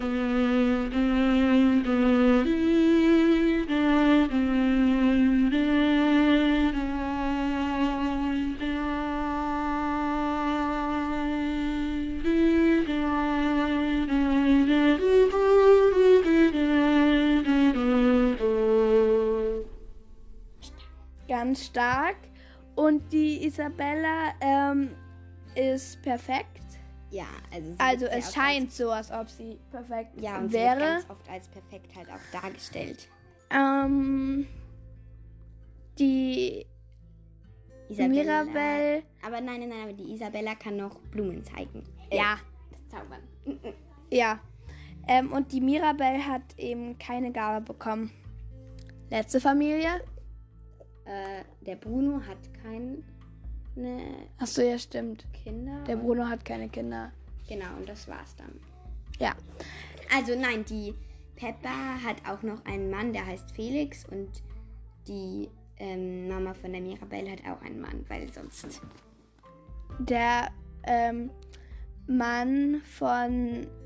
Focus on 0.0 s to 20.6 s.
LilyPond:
\new Staff \with { instrumentName = "viola" } { \time 4/4 \tempo 4 = 98 b4. c'4. b4 | e'2 d'4 c'4~ | c'4 d'2 cis'4~ | cis'2 d'2~ |
d'1 | e'4 d'2 cis'4 | d'8 fis'8 g'4 fis'8 e'8 d'4~ | d'8 cis'8 b4 a2 | }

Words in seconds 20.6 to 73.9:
stark. ganz stark. Und die Isabella ähm, ist perfekt. Ja, also Also es scheint so, als ob sie perfekt ja, und wäre. ganz oft als perfekt halt auch dargestellt. Ähm, die Isabella. Mirabelle. Aber nein, nein, nein, aber die Isabella kann noch Blumen zeigen. Ja. Zaubern. Ja. Ähm, und die Mirabelle hat eben keine Gabe bekommen. Letzte Familie. Äh, der Bruno hat keine Achso, ja, stimmt. Kinder. Der Bruno hat keine Kinder. Genau, und das war's dann. Ja. Also nein, die Peppa hat auch noch einen Mann, der heißt Felix und die ähm, Mama von der Mirabelle hat auch einen Mann, weil sonst. Der ähm, Mann von